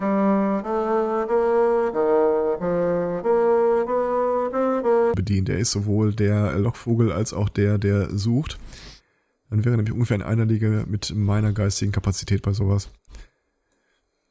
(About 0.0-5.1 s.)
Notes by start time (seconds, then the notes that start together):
0.00 G3
0.62 A3
1.27 A#3
1.92 D#3
2.60 F3
3.23 A#3
3.85 B3
4.52 C4
4.82 A#3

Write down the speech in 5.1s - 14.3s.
bedient. Er ist sowohl der Lockvogel als auch der, der sucht. Dann wäre nämlich ungefähr in einer Liga mit meiner geistigen Kapazität bei sowas.